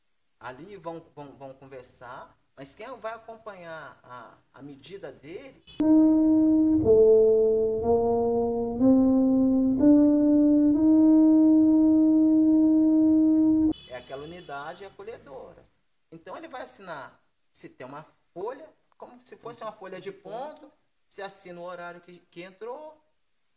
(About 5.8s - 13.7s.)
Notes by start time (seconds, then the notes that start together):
5.80 D#4
6.84 A3
7.82 A#3
8.79 C4
9.79 D4
10.74 D#4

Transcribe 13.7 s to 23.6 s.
é aquela unidade acolhedora. Então ele vai assinar, se tem uma folha, como se fosse uma folha de ponto, se assina o horário que, que entrou,